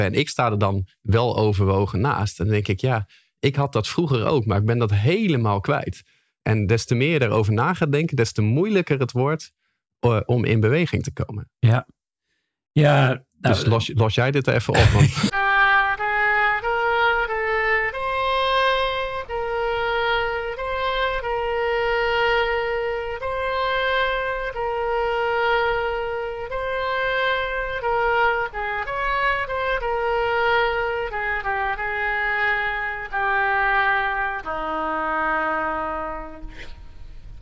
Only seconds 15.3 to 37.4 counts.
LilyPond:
\new Staff \with { instrumentName = "oboe" } { \time 4/4 \tempo 4 = 91 g'4 gis'4 ais'4 a'4 | c''2 ais'2 | c''4 ais'2. | c''2 ais'2~ |
ais'4 c''2 ais'4 | gis'8 cis''4 c''8 ais'2 | gis'8 g'8 gis'2 g'4~ | g'4 dis'2. | }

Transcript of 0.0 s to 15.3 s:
En ik sta er dan wel overwogen naast. En dan denk ik, ja, ik had dat vroeger ook, maar ik ben dat helemaal kwijt. En des te meer je erover na gaat denken, des te moeilijker het wordt uh, om in beweging te komen. Ja. Ja, nou, dus los, los, jij dit even op, want